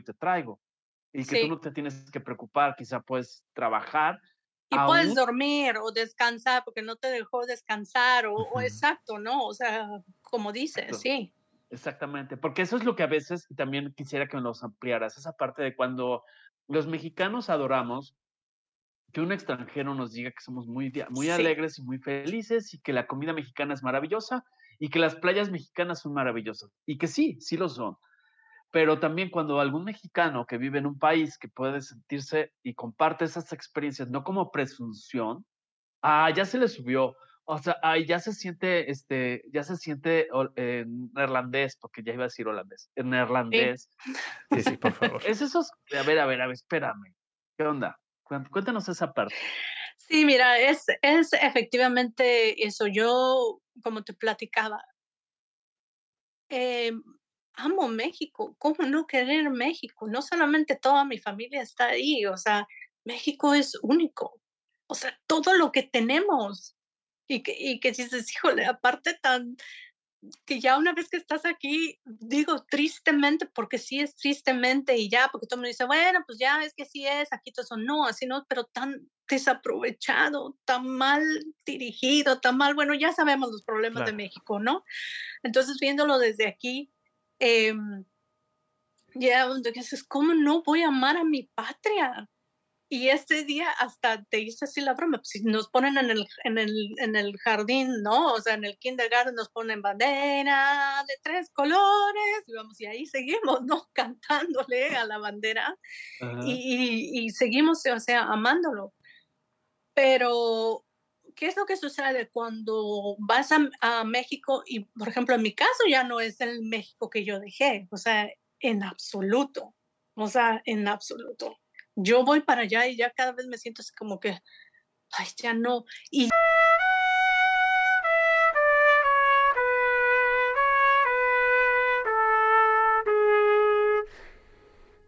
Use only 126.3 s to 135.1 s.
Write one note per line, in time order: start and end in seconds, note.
126.30 126.78 E5
126.78 128.02 F#5
128.02 128.53 E5
128.54 129.03 D5
129.03 129.53 C#5
129.55 130.55 B4
130.55 131.05 C#5
131.05 132.05 B4
132.05 133.05 A4
133.06 134.06 G#4